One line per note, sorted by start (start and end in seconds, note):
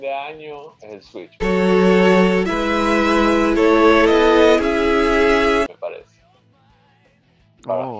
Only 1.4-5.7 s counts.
1.40 2.48 F#3
1.40 2.45 F#4
1.40 2.46 A4
1.40 2.45 C#5
2.45 3.56 G#3
2.45 5.66 E4
2.45 3.55 B4
2.45 3.52 E5
3.55 4.09 A3
3.55 4.59 A4
3.55 4.06 C#5
4.06 4.59 B3
4.06 4.60 D#5
4.59 5.66 C#4
4.59 5.66 G#4
4.59 5.66 E5